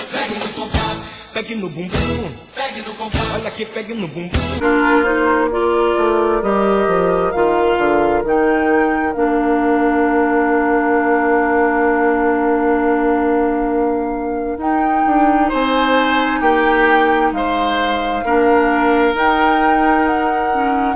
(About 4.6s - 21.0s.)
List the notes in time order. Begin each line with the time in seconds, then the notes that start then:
4.60 A#3 D4 F4 A#4
5.03 D#4 C5
5.51 F4 A#4 D5
5.97 A3
6.41 G3 G4 D#5
6.87 F3
7.31 D#3 F4 F5
7.77 D3
8.23 D#3 D#4 G5
9.13 A#3 D4 F5
14.57 D#4 G5
15.06 D4
15.48 C4 C5 G#5
16.40 A#3 G4 G5
17.31 G#3 C5 F5
18.24 A#3 D4 A#4
19.13 D#4 G5
20.07 F#5
20.51 C#4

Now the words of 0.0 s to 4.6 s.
Pegue no compasso. Pegue no bumbum. Pegue no compasso. Olha aqui, pegue no bumbum.